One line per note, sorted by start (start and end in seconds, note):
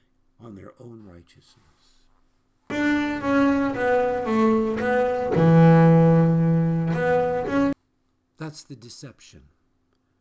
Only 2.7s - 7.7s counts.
2.70 3.21 D4
3.21 3.74 C#4
3.75 4.26 B3
4.26 4.79 A3
4.79 5.33 B3
5.35 6.93 E3
6.93 7.46 B3
7.47 7.73 C#4